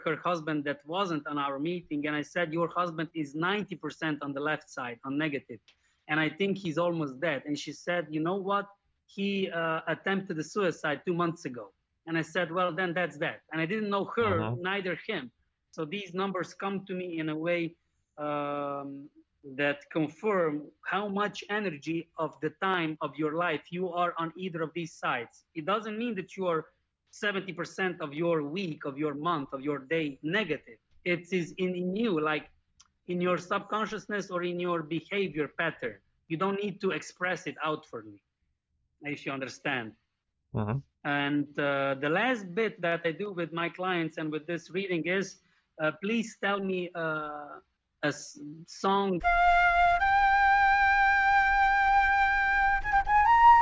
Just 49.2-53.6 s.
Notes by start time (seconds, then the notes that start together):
49.23 F5
49.99 G5
52.83 G#5
52.92 G5
53.06 G#5
53.25 A#5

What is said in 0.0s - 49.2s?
her husband that wasn't on our meeting. And I said, Your husband is 90% on the left side, on negative. And I think he's almost dead. And she said, You know what? He uh, attempted a suicide two months ago. And I said, Well, then that's that. And I didn't know her, uh-huh. neither him. So these numbers come to me in a way um, that confirm how much energy of the time of your life you are on either of these sides. It doesn't mean that you are 70% of your week, of your month, of your day negative. It is in, in you, like in your subconsciousness or in your behavior pattern. You don't need to express it outwardly, if you understand. Uh-huh. And uh, the last bit that I do with my clients and with this reading is uh, please tell me uh, a song